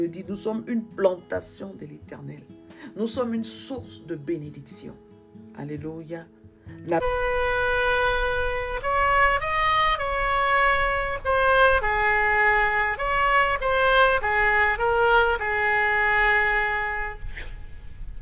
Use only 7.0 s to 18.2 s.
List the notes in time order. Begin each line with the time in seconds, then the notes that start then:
7.00 B4
8.82 C#5
9.40 D#5
9.98 C#5
11.24 C5
11.81 G#4
12.98 C#5
13.61 C5
14.21 G#4
14.78 A#4
15.39 G#4